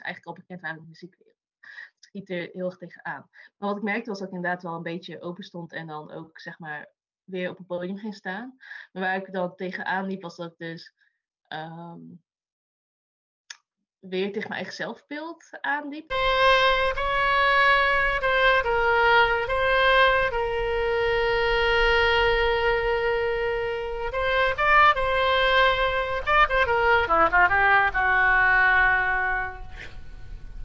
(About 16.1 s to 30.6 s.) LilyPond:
\new Staff \with { instrumentName = "oboe" } { \time 4/4 \tempo 4 = 142 c''2 cis''2~ | cis''4 c''4 ais'2 | c''2 ais'2~ | ais'1~ |
ais'2. c''4 | d''4 c''2. | d''8 c''8 ais'4 e'8 f'8 g'4 | fis'1 | }